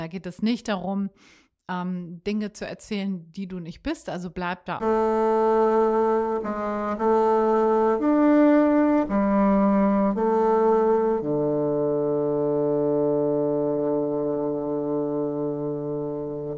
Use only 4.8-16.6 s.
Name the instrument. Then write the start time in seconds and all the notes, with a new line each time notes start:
bassoon
4.80 A3
6.43 G#3
6.97 A3
7.99 D4
9.09 G3
10.15 A3
11.20 D3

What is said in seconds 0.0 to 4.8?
da geht es nicht darum, ähm, Dinge zu erzählen, die du nicht bist. Also bleib da